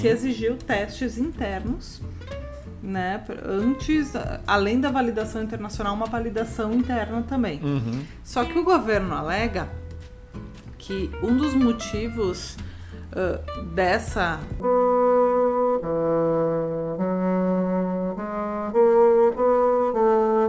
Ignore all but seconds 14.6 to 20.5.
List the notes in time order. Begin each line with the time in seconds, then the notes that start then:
14.60 B3
15.81 E3
16.97 F#3
18.16 G#3
18.72 A#3
19.35 B3
19.93 A3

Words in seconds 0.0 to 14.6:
se exigiu testes internos, né? Antes, além da validação internacional, uma validação interna também. Uhum. Só que o governo alega que um dos motivos ah, dessa